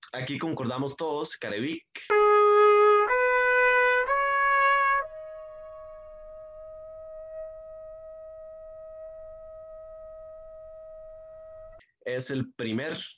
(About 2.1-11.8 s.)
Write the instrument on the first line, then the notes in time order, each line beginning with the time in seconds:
trumpet
2.10 G#4
3.08 B4
4.07 C#5
5.01 D#5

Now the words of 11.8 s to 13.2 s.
es el primer